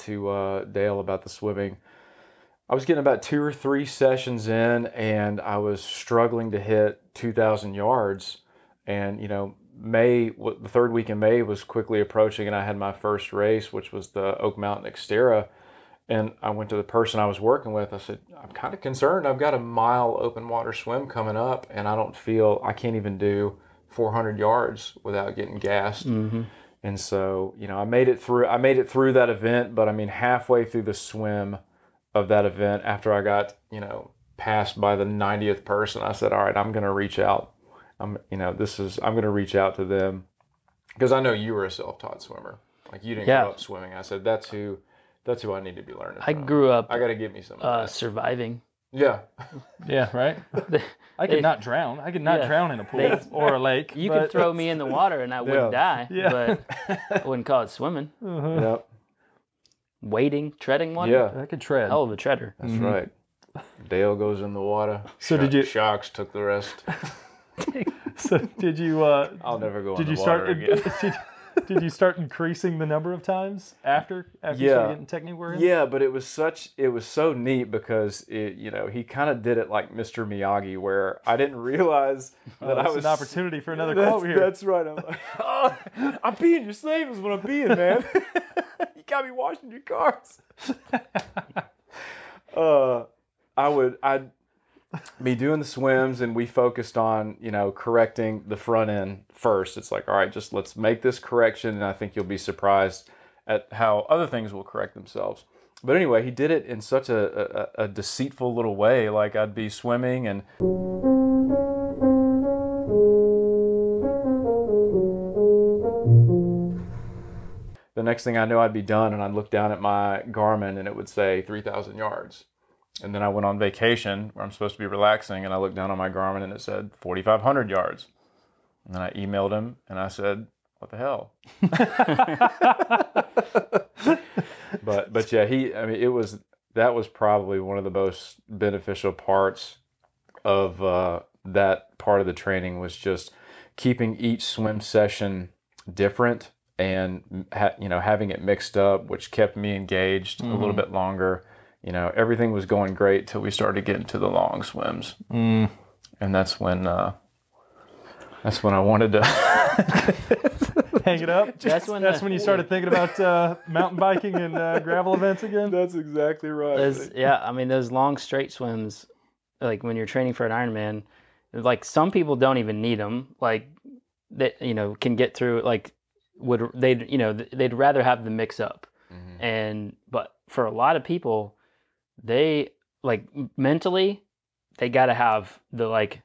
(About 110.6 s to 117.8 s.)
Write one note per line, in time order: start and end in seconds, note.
110.60 111.02 F#3
111.02 111.47 C4
111.48 111.94 C#4
112.00 112.42 C4
112.42 112.87 C#4
112.87 114.01 G#3
114.02 114.24 C#4
114.24 114.44 C4
114.44 114.66 A#3
114.66 114.89 G#3
114.91 115.34 F#3
115.34 115.80 G#3
115.83 116.04 A#3
116.04 116.27 A#2
116.27 116.73 F3